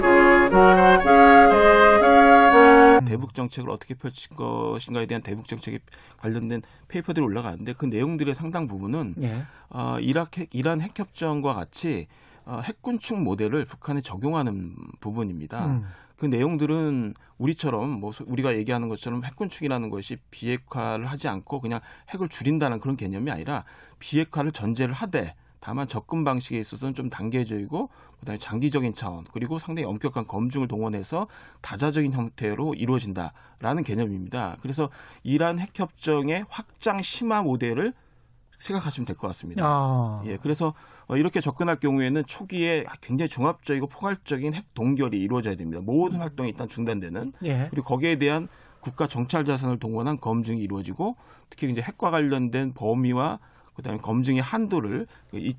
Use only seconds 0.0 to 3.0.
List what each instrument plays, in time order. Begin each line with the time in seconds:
0.00 bassoon C#3, clarinet F4, oboe G#4, flute C#5
0.49 bassoon F#3, clarinet F#4, oboe A#4, flute F#5
0.76 oboe C5
0.98 bassoon C#4, clarinet G#4, oboe C#5
1.04 flute F5
1.49 bassoon G#3, oboe C5, flute D#5
2.00 bassoon C#4, oboe C#5, flute F5
2.50 bassoon A#3, clarinet C#4, flute F#5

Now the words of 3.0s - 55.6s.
음. 대북 정책을 어떻게 펼칠 것인가에 대한 대북 정책에 관련된 페이퍼들이 올라가는데 그 내용들의 상당 부분은 예. 어, 이rak 핵, 이란 핵 협정과 같이 어, 핵군축 모델을 북한에 적용하는 부분입니다. 음. 그 내용들은 우리처럼 뭐 소- 우리가 얘기하는 것처럼 핵군축이라는 것이 비핵화를 하지 않고 그냥 핵을 줄인다는 그런 개념이 아니라 비핵화를 전제를 하되 다만 접근 방식에 있어서는 좀 단계적이고 그다음에 장기적인 차원 그리고 상당히 엄격한 검증을 동원해서 다자적인 형태로 이루어진다라는 개념입니다. 그래서 이란 핵 협정의 확장 심화 모델을 생각하시면 될것 같습니다. 아. 예, 그래서 어, 이렇게 접근할 경우에는 초기에 굉장히 종합적이고 포괄적인 핵 동결이 이루어져야 됩니다. 모든 활동이 일단 중단되는 예. 그리고 거기에 대한 국가 정찰 자산을 동원한 검증이 이루어지고 특히 이제 핵과 관련된 범위와 그다음에 검증의 한도를 이-